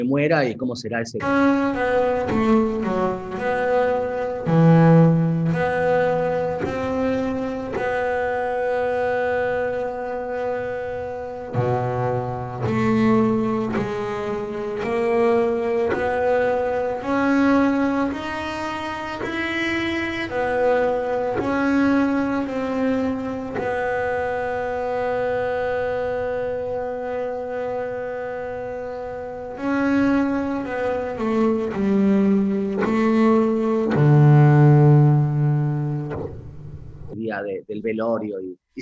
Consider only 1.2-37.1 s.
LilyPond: \new Staff \with { instrumentName = "double bass" } { \time 4/4 \tempo 4 = 55 cis'8 b8 a8 fis8 b4 e4 | b4 c'4 b2~ | b4. b,4 a4 gis8~ | gis8 ais4 b4 cis'4 dis'8~ |
dis'8 e'4 b4 cis'4 c'8~ | c'8 b2.~ b8~ | b2 cis'4 b8 a8 | g4 a4 d2 | }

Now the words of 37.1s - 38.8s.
día del velorio y,